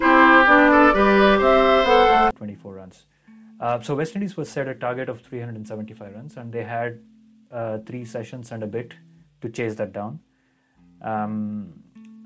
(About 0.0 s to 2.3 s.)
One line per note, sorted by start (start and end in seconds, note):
0.00 0.46 C4
0.00 0.44 E4
0.00 0.71 G4
0.00 0.44 C5
0.46 0.93 B3
0.46 0.93 D4
0.46 1.39 D5
0.71 0.94 A4
0.93 1.40 G3
0.93 1.85 G4
0.93 1.38 B4
1.38 1.83 C4
1.38 2.31 C5
1.38 1.85 E5
1.83 2.06 B3
1.83 2.31 A4
1.83 2.31 F#5
2.09 2.31 A3